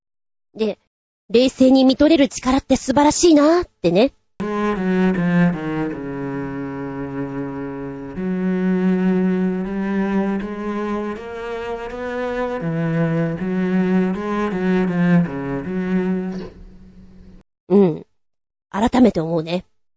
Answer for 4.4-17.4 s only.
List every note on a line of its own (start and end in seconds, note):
4.40 4.76 G#3
4.76 5.14 F#3
5.16 5.53 F3
5.53 5.90 D#3
5.92 8.15 C#3
8.15 9.65 F#3
9.65 10.40 G3
10.41 11.16 G#3
11.16 11.90 A#3
11.90 12.61 B3
12.61 13.36 E3
13.40 14.14 F#3
14.14 14.51 G#3
14.51 14.88 F#3
14.88 15.25 F3
15.26 15.64 C#3
15.65 16.40 F#3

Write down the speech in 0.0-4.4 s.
で、冷静に見とれる力って素晴らしいなーってね。